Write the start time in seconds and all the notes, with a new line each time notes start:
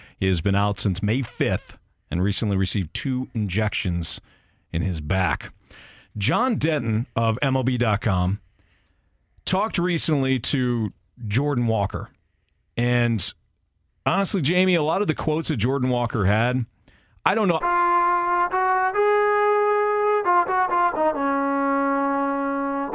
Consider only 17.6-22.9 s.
17.61 F4
18.51 F#4
18.94 G#4
20.24 F4
20.47 F#4
20.70 F4
20.95 D#4
21.14 C#4